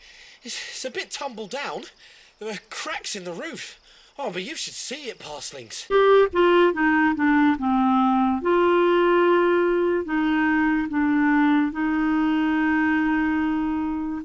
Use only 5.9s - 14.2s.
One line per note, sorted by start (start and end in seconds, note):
5.90 6.27 G4
6.32 6.73 F4
6.73 7.15 D#4
7.15 7.56 D4
7.58 8.41 C4
8.42 10.04 F4
10.04 10.88 D#4
10.88 11.72 D4
11.72 14.22 D#4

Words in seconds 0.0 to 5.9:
it's, it's a bit tumbled down. There are cracks in the roof. Oh, but you should see it, Parslings.